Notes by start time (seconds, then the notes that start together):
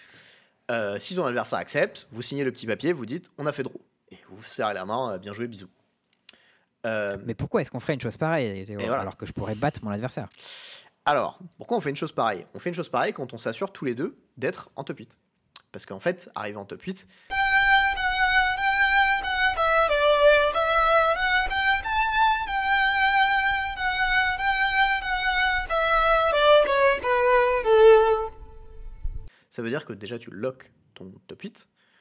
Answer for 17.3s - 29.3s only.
17.30 G5
17.96 F#5
18.57 G5
19.23 F#5
19.56 E5
19.88 D5
20.54 E5
21.15 F#5
21.49 G5
21.84 A5
22.46 G5
23.75 F#5
24.38 G5
25.01 F#5
25.69 E5
26.32 D5
26.66 C#5
27.02 B4
27.63 A4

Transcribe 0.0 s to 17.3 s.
Euh, si ton adversaire accepte, vous signez le petit papier, vous dites on a fait draw. Et vous vous serrez la main, euh, bien joué, bisous. Euh, Mais pourquoi est-ce qu'on ferait une chose pareille voilà. alors que je pourrais battre mon adversaire? Alors, pourquoi on fait une chose pareille? On fait une chose pareille quand on s'assure tous les deux d'être en top 8. Parce qu'en fait, arriver en top 8,